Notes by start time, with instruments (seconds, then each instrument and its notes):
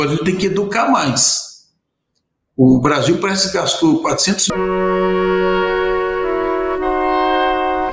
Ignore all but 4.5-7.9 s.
4.50 bassoon F#3, clarinet F#4, oboe A#4, flute C#5
5.63 bassoon F#4
6.22 bassoon E4
6.78 bassoon D#4, oboe C5, flute F#5